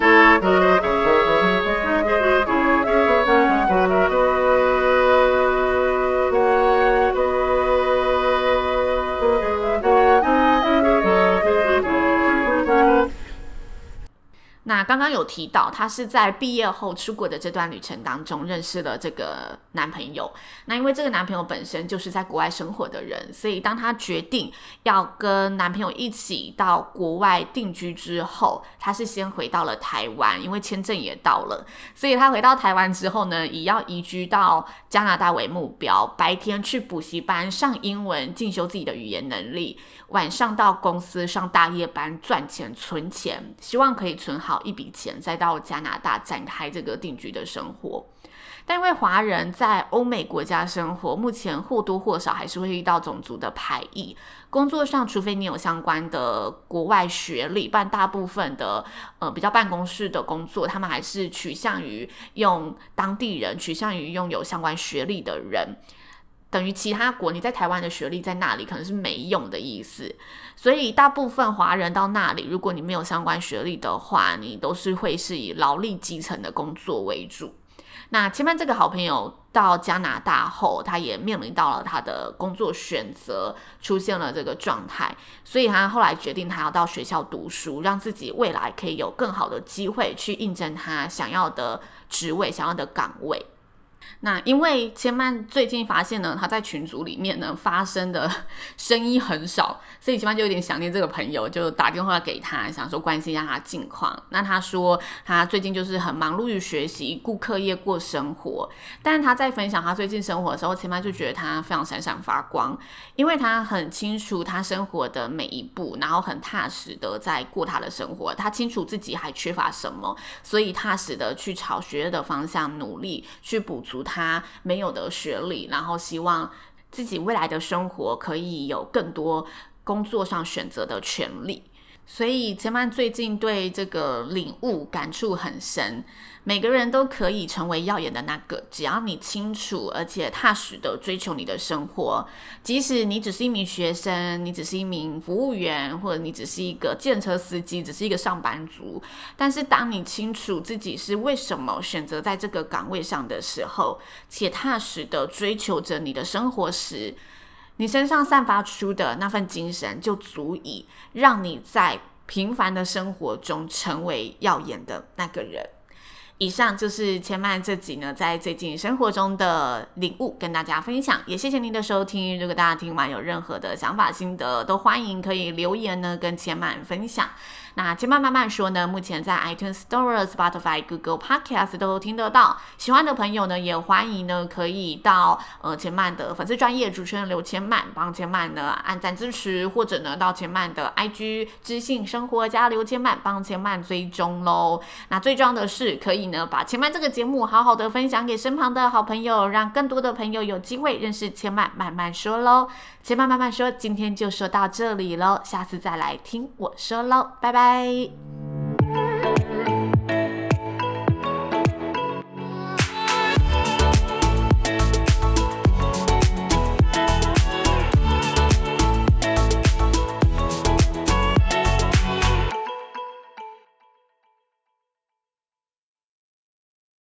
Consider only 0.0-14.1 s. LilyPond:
<<
  \new Staff \with { instrumentName = "flute" } { \time 4/4 \tempo 4 = 147 cis''4 dis''4 e''2 | dis''2 cis''4 e''4 | fis''4. e''8 dis''2~ | dis''2.~ dis''8 fis''8~ |
fis''4. dis''2~ dis''8~ | dis''2.~ dis''8 e''8 | fis''4 gis''4 e''4 dis''4~ | dis''4 cis''2 fis''4 | }
  \new Staff \with { instrumentName = "oboe" } { \time 4/4 a'4 ais'8 c''8 cis''2~ | cis''4 c''4 gis'4 cis''4~ | cis''4 b'8 ais'8 b'2~ | b'2.~ b'8 cis''8~ |
cis''4. b'2~ b'8~ | b'1 | cis''4 dis''4. cis''4. | c''4 gis'2 cis''8 b'8 | }
  \new Staff \with { instrumentName = "clarinet" } { \time 4/4 e'4 fis'4 gis'2~ | gis'8 dis'8 gis'8 fis'8 e'4 gis'4 | cis'4 fis'2.~ | fis'1~ |
fis'1~ | fis'2. gis'4 | fis'4 dis'4 e'8 gis'8 a'4 | gis'8 fis'8 e'4. dis'8 cis'4 | }
  \new Staff \with { instrumentName = "bassoon" } { \time 4/4 a4 fis4 cis8 dis8 e8 fis8 | gis2 cis4 cis'8 b8 | ais8 gis8 fis4 b2~ | b2.~ b8 ais8~ |
ais4. b2~ b8~ | b2~ b8 ais8 gis4 | ais4 c'4 cis'4 fis4 | gis4 cis4 cis'8 b8 ais4 | }
>>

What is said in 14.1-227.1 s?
那刚刚有提到，她是在毕业后出国的这段旅程当中认识了这个男朋友。那因为这个男朋友本身就是在国外生活的人，所以当她决定要跟男朋友一起到国外定居之后，她是先回到了台湾，因为签证也到了。所以她回到台湾之后呢，以要移居到加拿大为目标，白天去补习班上英文，进修自己的语言能力，晚上到公司上大夜班赚钱存钱，希望可以存好一笔钱，再到加拿大展开这个定居的生活。但因为华人在欧美国家生活，目前或多或少还是会遇到种族的排异。工作上，除非你有相关的国外学历，但大部分的呃比较办公室的工作，他们还是取向于用当地人，取向于拥有相关学历的人。等于其他国，你在台湾的学历在那里可能是没用的意思，所以大部分华人到那里，如果你没有相关学历的话，你都是会是以劳力基层的工作为主。那千曼这个好朋友到加拿大后，他也面临到了他的工作选择出现了这个状态，所以他后来决定他要到学校读书，让自己未来可以有更好的机会去应征他想要的职位、想要的岗位。那因为千曼最近发现呢，他在群组里面呢发声的声音很少，所以千曼就有点想念这个朋友，就打电话给他，想说关心一下他近况。那他说他最近就是很忙碌于学习、顾课业、过生活。但是他在分享他最近生活的时候，千曼就觉得他非常闪闪发光，因为他很清楚他生活的每一步，然后很踏实的在过他的生活。他清楚自己还缺乏什么，所以踏实的去朝学业的方向努力，去补足。他没有的学历，然后希望自己未来的生活可以有更多工作上选择的权利。所以千曼最近对这个领悟感触很深。每个人都可以成为耀眼的那个，只要你清楚而且踏实的追求你的生活。即使你只是一名学生，你只是一名服务员，或者你只是一个计程车司机，只是一个上班族，但是当你清楚自己是为什么选择在这个岗位上的时候，且踏实的追求着你的生活时，你身上散发出的那份精神，就足以让你在平凡的生活中成为耀眼的那个人。以上就是千曼这集呢，在最近生活中的领悟，跟大家分享。也谢谢您的收听。如果大家听完有任何的想法心得，都欢迎可以留言呢，跟千曼分享。那千曼慢慢说呢，目前在 iTunes Store、Spotify、Google Podcast 都听得到。喜欢的朋友呢，也欢迎呢，可以到呃千曼的粉丝专业主持人刘千曼，帮千曼呢按赞支持，或者呢到千曼的 IG 知性生活家刘千曼帮千曼追踪喽。那最重要的是，可以呢把千曼这个节目好好的分享给身旁的好朋友，让更多的朋友有机会认识千曼慢慢说喽。千曼慢慢说，今天就说到这里喽，下次再来听我说喽，拜拜。าย